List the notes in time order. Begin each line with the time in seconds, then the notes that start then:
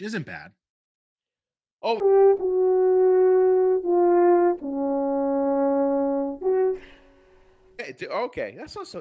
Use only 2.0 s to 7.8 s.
2.00 G4
2.39 F#4
3.83 F4
4.61 C#4
6.41 F#4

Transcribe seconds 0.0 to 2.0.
isn't bad. Oh,